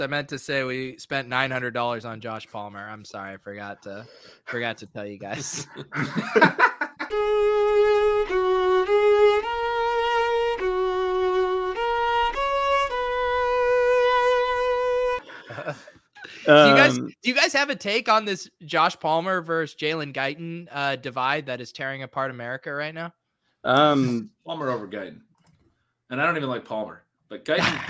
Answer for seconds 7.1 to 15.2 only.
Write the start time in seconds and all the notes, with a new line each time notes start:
7.10 G#4
8.29 F#4
8.86 G#4
9.42 A#4
10.60 F#4
11.75 A#4
12.34 C#5
12.90 B4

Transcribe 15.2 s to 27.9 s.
you guys Um, do you guys have a take on this Josh Palmer versus Jalen Guyton uh divide that is tearing apart America right now? um, Palmer over Guyton. And I don't even like Palmer. But Guyton,